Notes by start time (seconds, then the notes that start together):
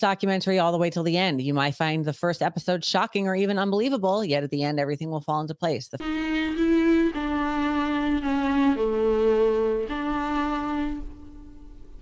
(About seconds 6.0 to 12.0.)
6.00 D#4
6.56 E4
7.14 D4
8.22 C#4
8.76 A3
9.89 D4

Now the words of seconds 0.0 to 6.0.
documentary all the way till the end. You might find the first episode shocking or even unbelievable, yet at the end, everything will fall into place. The